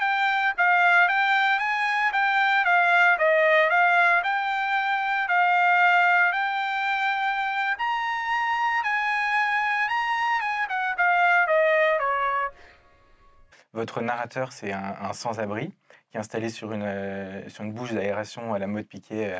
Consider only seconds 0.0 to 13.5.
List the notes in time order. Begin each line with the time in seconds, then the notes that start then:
0.00 G5
0.57 F5
1.08 G5
1.59 G#5
2.12 G5
2.64 F5
3.18 D#5
3.69 F5
4.23 G5
5.28 F5
6.32 G5
7.78 A#5
8.83 G#5
9.89 A#5
10.40 G#5
10.69 F#5
10.97 F5
11.47 D#5
11.99 C#5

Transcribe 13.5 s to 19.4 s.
Votre narrateur, c'est un sans-abri qui est installé sur une, euh, sur une bouche d'aération à la mode Piquet euh,